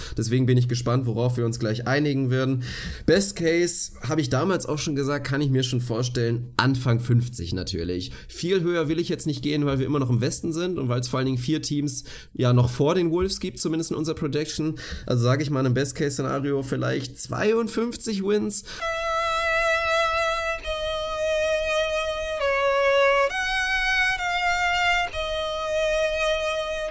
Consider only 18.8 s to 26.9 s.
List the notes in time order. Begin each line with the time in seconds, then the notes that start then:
18.80 E5
20.64 D#5
22.39 C#5
23.29 F#5
24.17 F5
25.12 D#5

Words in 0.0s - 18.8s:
Deswegen bin ich gespannt, worauf wir uns gleich einigen werden. Best Case, habe ich damals auch schon gesagt, kann ich mir schon vorstellen, Anfang 50 natürlich. Viel höher will ich jetzt nicht gehen, weil wir immer noch im Westen sind und weil es vor allen Dingen vier Teams ja noch vor den Wolves gibt, zumindest in unserer Projection. Also sage ich mal im Best-Case-Szenario vielleicht 52 Wins